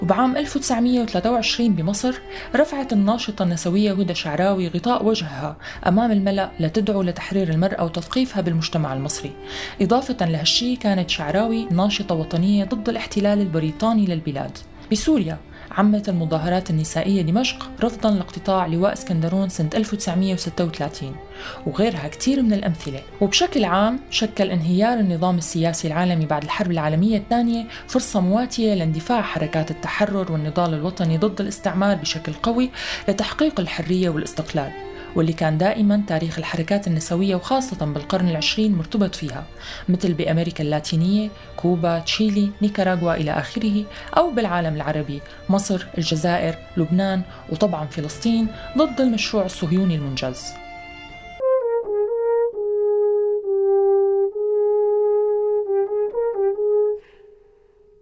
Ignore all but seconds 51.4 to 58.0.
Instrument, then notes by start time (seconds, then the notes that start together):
horn
51.40 C5
51.61 A#4
51.85 G#4
52.07 A#4
52.53 G#4
53.43 G4
54.31 G#4
55.65 G4
55.87 G#4
56.13 A#4
56.34 G4
56.54 G#4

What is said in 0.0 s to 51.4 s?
وبعام 1923 بمصر رفعت الناشطة النسوية هدى شعراوي غطاء وجهها أمام الملأ لتدعو لتحرير المرأة وتثقيفها بالمجتمع المصري. إضافة لهالشي كانت شعراوي ناشطة وطنية ضد الاحتلال البريطاني للبلاد. بسوريا عمت المظاهرات النسائية دمشق رفضا لاقتطاع لواء اسكندرون سنة 1936 وغيرها كثير من الأمثلة. وبشكل عام شكل انهيار النظام السياسي العالمي بعد الحرب العالمية الثانية فرصة مواتية لاندفاع حركات التحرر والنضال الوطني ضد الاستعمار بشكل قوي لتحقيق الحرية والاستقلال. واللي كان دائما تاريخ الحركات النسوية وخاصة بالقرن العشرين مرتبط فيها مثل بأمريكا اللاتينية كوبا تشيلي نيكاراغوا إلى آخره أو بالعالم العربي مصر الجزائر لبنان وطبعا فلسطين ضد المشروع الصهيوني المنجز.